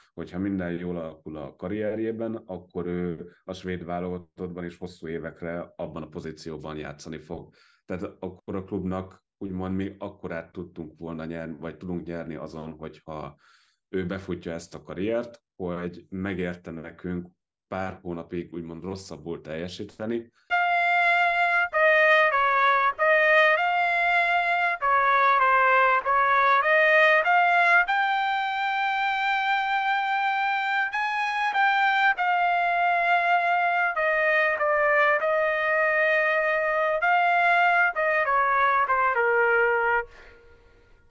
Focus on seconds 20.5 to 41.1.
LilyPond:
\new Staff \with { instrumentName = "trumpet" } { \time 4/4 \tempo 4 = 98 f''2 dis''4 cis''4 | dis''4 f''2 cis''4 | c''4 cis''4 dis''4 f''4 | g''1~ |
g''4 gis''4 g''4 f''4~ | f''2 dis''4 d''4 | dis''2. f''4~ | f''8 dis''8 cis''4 c''8 ais'4. | }